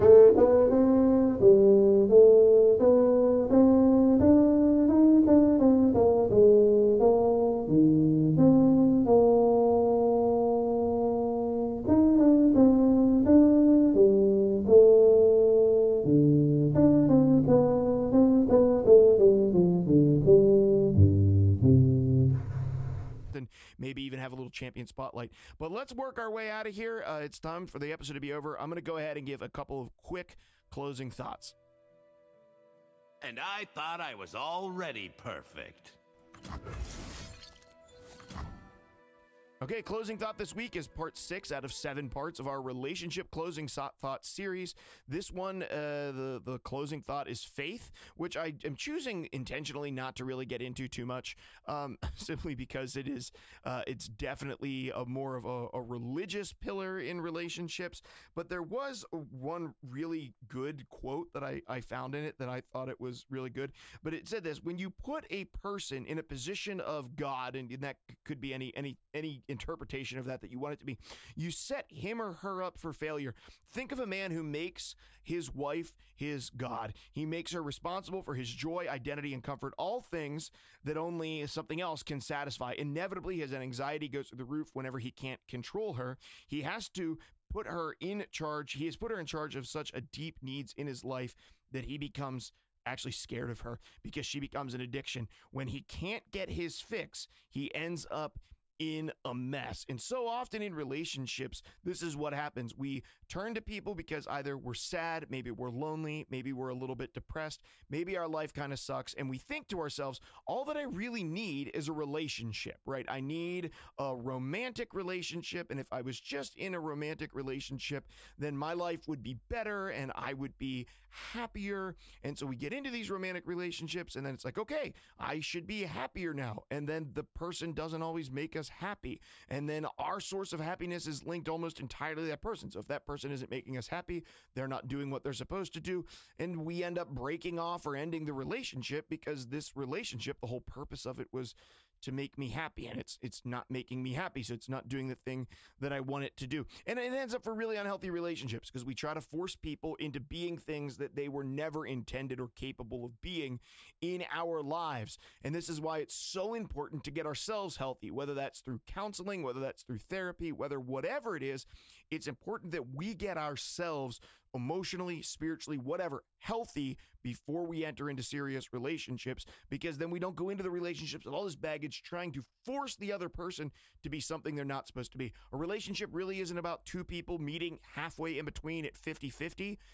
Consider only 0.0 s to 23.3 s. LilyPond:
\new Staff \with { instrumentName = "tuba" } { \time 4/4 \tempo 4 = 86 a8 b8 c'4 g4 a4 | b4 c'4 d'4 dis'8 d'8 | c'8 ais8 gis4 ais4 dis4 | c'4 ais2.~ |
ais4 dis'8 d'8 c'4 d'4 | g4 a2 d4 | d'8 c'8 b4 c'8 b8 a8 g8 | f8 d8 g4 g,4 c4 | }